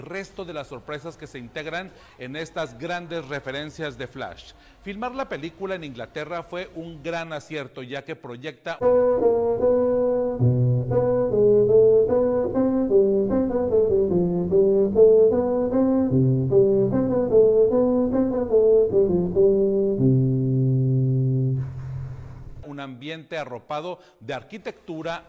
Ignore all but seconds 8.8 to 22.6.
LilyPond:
\new Staff \with { instrumentName = "tuba" } { \time 4/4 \tempo 4 = 150 b4 ais4 b2 | b,4~ b,16 b4 gis4 a8.~ | a16 b4 c'4 g4 c'8 b16~ | b16 a8 g8 f4 g4 a8.~ |
a16 b4 c'4 c4 g8.~ | g16 c'8 b8 a4 b4 c'8 b16~ | b16 a4 g8 f8 g4.~ g16 | c1 | }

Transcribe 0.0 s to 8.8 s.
resto de las sorpresas que se integran en estas grandes referencias de Flash. Filmar la película en Inglaterra fue un gran acierto, ya que proyecta